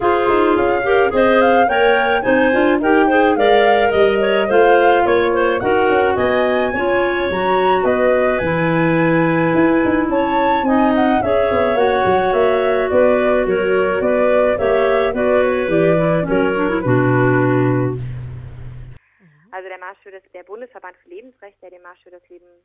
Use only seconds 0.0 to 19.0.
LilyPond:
<<
  \new Staff \with { instrumentName = "flute" } { \time 4/4 \tempo 4 = 107 c''4 f''4 dis''8 f''8 g''4 | gis''4 g''4 f''4 dis''4 | f''4 cis''4 fis''4 gis''4~ | gis''4 ais''4 dis''4 gis''4~ |
gis''2 a''4 gis''8 fis''8 | e''4 fis''4 e''4 d''4 | cis''4 d''4 e''4 d''8 cis''8 | d''4 cis''4 b'2 | }
  \new Staff \with { instrumentName = "clarinet" } { \time 4/4 gis'4. ais'8 c''4 cis''4 | c''4 ais'8 c''8 d''4 dis''8 cis''8 | c''4 cis''8 c''8 ais'4 dis''4 | cis''2 b'2~ |
b'2 cis''4 dis''4 | cis''2. b'4 | ais'4 b'4 cis''4 b'4~ | b'4 ais'4 fis'2 | }
  \new Staff \with { instrumentName = "clarinet" } { \time 4/4 f'4. g'8 gis'4 ais'4 | dis'8 f'8 g'8 gis'8 ais'2 | f'2 fis'2 | f'4 fis'2 e'4~ |
e'2. dis'4 | gis'4 fis'2.~ | fis'2 g'4 fis'4 | g'8 e'8 cis'8 d'16 e'16 d'2 | }
  \new Staff \with { instrumentName = "tuba" } { \time 4/4 f'8 dis'8 cis'4 c'4 ais4 | c'8 d'8 dis'4 gis4 g4 | a4 ais4 dis'8 cis'8 b4 | cis'4 fis4 b4 e4~ |
e4 e'8 dis'8 cis'4 c'4 | cis'8 b8 ais8 fis8 ais4 b4 | fis4 b4 ais4 b4 | e4 fis4 b,2 | }
>>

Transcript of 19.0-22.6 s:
Mhm. Also der Marsch für das, der Bundesverband für Lebensrecht, der den Marsch für das Leben